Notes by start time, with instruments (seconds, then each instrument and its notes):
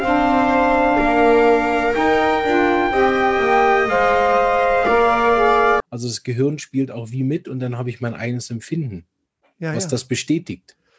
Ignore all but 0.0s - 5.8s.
0.00 double bass C4, saxophone D4, viola C5, trumpet F5
0.98 double bass A#3, viola A#4
1.93 saxophone D#4, double bass D#4, trumpet G5
2.44 double bass D4, saxophone F4
2.90 double bass C4, saxophone G4, viola D#5
3.39 double bass A#3
3.87 double bass G#3, saxophone C5, trumpet F5
4.85 double bass A#3, saxophone A#4, viola D5
5.33 saxophone G#4